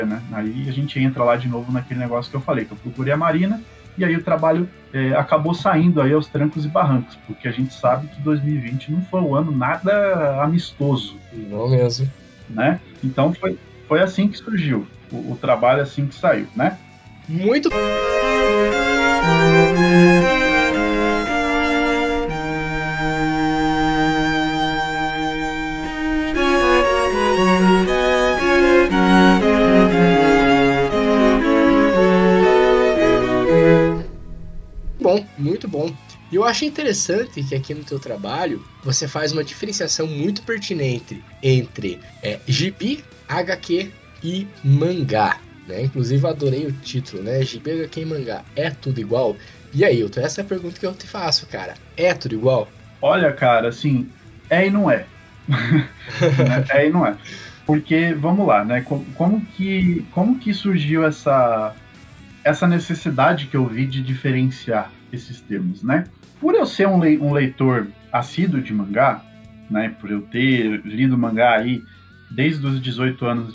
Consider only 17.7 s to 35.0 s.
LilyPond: <<
  \new Staff \with { instrumentName = "violin" } { \time 4/4 \tempo 4 = 118 dis''2 f''4 g''4 | gis''4 g''4 f''2~ | f''4 g''2.~ | g''1~ |
g''4 gis''4 ais''2 | gis''2 fis''4 dis''4 | f''2 dis''4 cis''4~ | cis''4 dis''2 b'4 | }
  \new Staff \with { instrumentName = "violin" } { \time 4/4 c''2~ c''8 ais'4 c''8~ | c''2. ais'4~ | ais'1~ | ais'1~ |
ais'4 cis''4. b'8 cis''8 ais'8 | dis''4 cis''8 c''8 ais'4 gis'4~ | gis'2~ gis'8 fis'8 e'4 | a'2 gis'8 fis'8 gis'4 | }
  \new Staff \with { instrumentName = "viola" } { \time 4/4 gis'2. g'4 | f'4 dis'2 d'4~ | d'4 dis'2.~ | dis'1~ |
dis'4 f'4 fis'2~ | fis'4 f'4 cis'4 c'4 | cis'2 c'4 cis'4 | fis'2 e'8 dis'8 e'4 | }
  \new Staff \with { instrumentName = "cello" } { \time 4/4 gis8 ais8 c'8 gis8 cis'4 e4 | f4 c'8 ais8 gis4 ais4~ | ais4 dis2.~ | dis1 |
dis'4 cis'8 b8 ais8 gis8 fis4 | b4 cis'4 fis4 gis8 fis8 | f8 dis8 cis4 gis4 a8 gis8 | fis4 b4 b,4 e4 | }
>>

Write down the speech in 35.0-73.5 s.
bom, muito bom. E eu acho interessante que aqui no teu trabalho você faz uma diferenciação muito pertinente entre é, gibi, HQ e mangá. Né? Inclusive adorei o título, né? Gibi, HQ e mangá. É tudo igual? E aí, Hilton, essa é a pergunta que eu te faço, cara. É tudo igual? Olha, cara, assim, é e não é. é e não é. Porque, vamos lá, né? Como, como, que, como que surgiu essa, essa necessidade que eu vi de diferenciar esses termos, né? Por eu ser um, le, um leitor assíduo de mangá, né? Por eu ter lido mangá aí desde os 18 anos